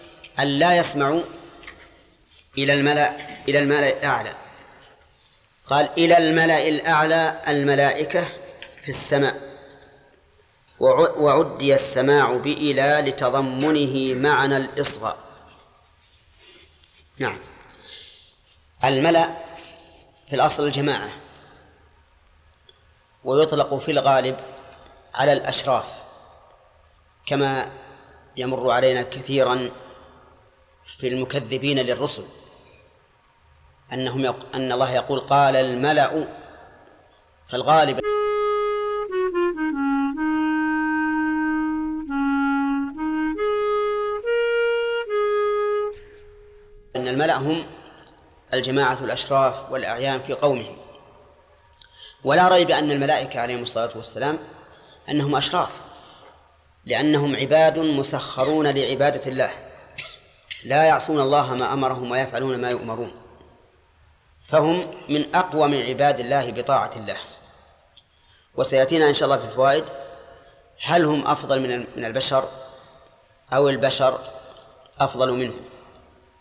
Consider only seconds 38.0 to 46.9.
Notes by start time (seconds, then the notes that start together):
38.00 G#4
39.08 F#4
39.31 F4
39.53 D#4
39.71 C#4
40.13 D#4
42.05 C#4
42.94 D#4
43.35 G#4
44.23 A#4
45.06 G#4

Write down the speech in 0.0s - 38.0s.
أن لا يسمعوا إلى الملأ إلى الملأ الأعلى. قال إلى الملأ الأعلى الملائكة في السماء. وعدي السماع بإلى لتضمنه معنى الإصغاء. نعم. الملأ في الأصل الجماعة ويطلق في الغالب على الأشراف كما يمر علينا كثيرا في المكذبين للرسل أنهم يق... أن الله يقول قال الملأ فالغالب